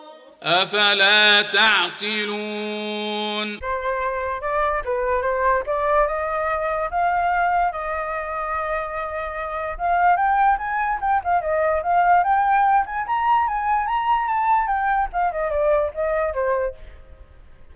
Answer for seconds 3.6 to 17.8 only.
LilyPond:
\new Staff \with { instrumentName = "flute" } { \time 4/4 \tempo 4 = 146 c''2 d''4 b'4 | c''4 d''4 dis''2 | f''2 dis''2~ | dis''2. f''4 |
g''4 gis''4 g''8 f''8 dis''4 | f''4 g''4. gis''8 ais''4 | gis''4 ais''4 a''4 g''4 | f''8 dis''8 d''4 dis''4 c''4 | }